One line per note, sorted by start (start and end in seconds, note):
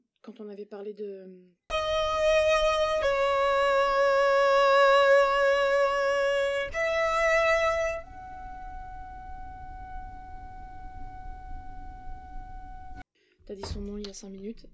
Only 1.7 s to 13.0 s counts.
1.70 3.02 D#5
3.02 6.68 C#5
6.73 8.02 E5
8.02 13.02 F#5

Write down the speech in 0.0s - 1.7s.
quand on avait parlé de.